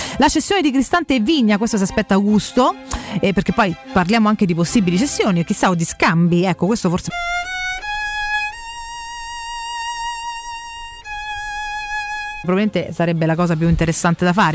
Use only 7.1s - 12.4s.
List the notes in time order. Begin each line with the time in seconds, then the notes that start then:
7.10 F5
7.44 F#5
7.81 G#5
8.52 A#5
11.04 G#5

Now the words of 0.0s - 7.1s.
La cessione di Cristante e Vigna, questo si aspetta Augusto, eh, perché poi parliamo anche di possibili cessioni, chissà o di scambi, ecco, questo forse